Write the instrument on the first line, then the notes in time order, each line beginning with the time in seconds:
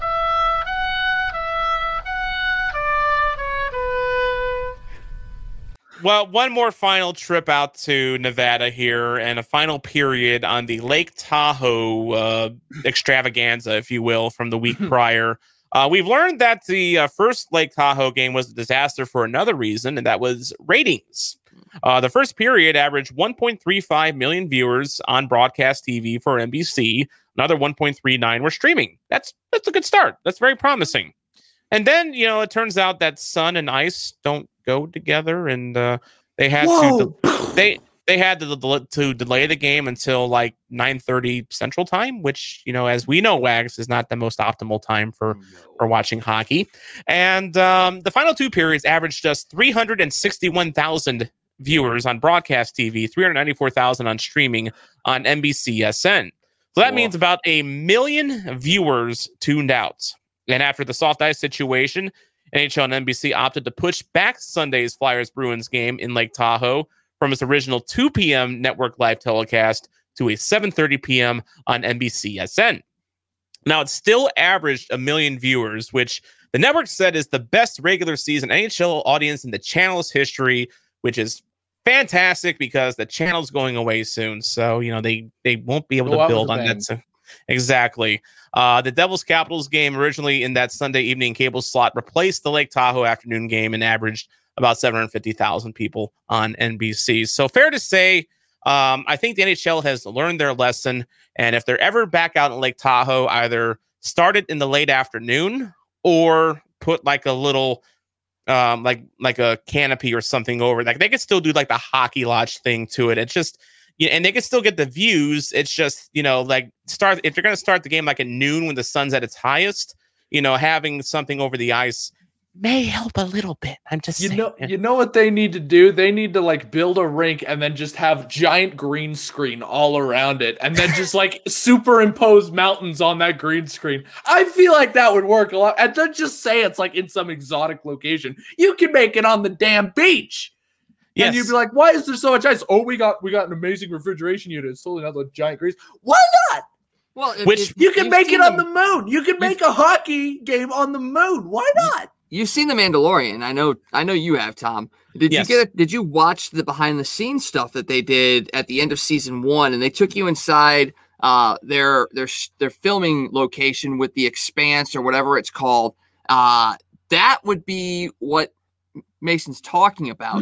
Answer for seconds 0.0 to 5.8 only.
oboe
0.00 E5
0.65 F#5
1.33 E5
2.05 F#5
2.73 D5
3.37 C#5
3.72 B4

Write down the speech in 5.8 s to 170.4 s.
Well, one more final trip out to Nevada here, and a final period on the Lake Tahoe uh, extravaganza, if you will, from the week prior. Uh, we've learned that the uh, first Lake Tahoe game was a disaster for another reason, and that was ratings. Uh, the first period averaged 1.35 million viewers on broadcast TV for NBC. Another 1.39 were streaming. That's that's a good start. That's very promising. And then you know it turns out that sun and ice don't go together, and uh, they had to de- they they had to, del- to delay the game until like 9:30 Central Time, which you know, as we know, Wags is not the most optimal time for for watching hockey. And um, the final two periods averaged just 361,000 viewers on broadcast TV, 394,000 on streaming on NBCSN. So that Whoa. means about a million viewers tuned out. And after the soft ice situation, NHL and NBC opted to push back Sunday's Flyers Bruins game in Lake Tahoe from its original 2 p.m. network live telecast to a 7:30 p.m. on NBCSN. Now it still averaged a million viewers, which the network said is the best regular season NHL audience in the channel's history, which is fantastic because the channel's going away soon. So you know they they won't be able to build on that. Exactly. Uh, the Devils Capitals game originally in that Sunday evening cable slot replaced the Lake Tahoe afternoon game and averaged about 750,000 people on NBC. So fair to say, um, I think the NHL has learned their lesson. And if they're ever back out in Lake Tahoe, either start it in the late afternoon or put like a little um like like a canopy or something over like they could still do like the hockey lodge thing to it it's just yeah, and they can still get the views it's just you know like start if you're going to start the game like at noon when the sun's at its highest you know having something over the ice may help a little bit i'm just You saying. know, you know what they need to do? They need to like build a rink and then just have giant green screen all around it, and then just like superimpose mountains on that green screen. I feel like that would work a lot. And don't just say it's like in some exotic location. You can make it on the damn beach. And you'd be like, why is there so much ice? Oh, we got we got an amazing refrigeration unit. It's totally not the giant grease. Why not? Well, if- Which if You can make it seen on the- the moon. You can make a hockey game on the moon. Why not? You've seen the Mandalorian. I know. I know you have, Tom. Did Yes. you get? A, did you watch the behind the scenes stuff that they did at the end of season one? And they took you inside uh, their their their filming location with the Expanse or whatever it's called. Uh, that would be what Mason's talking about.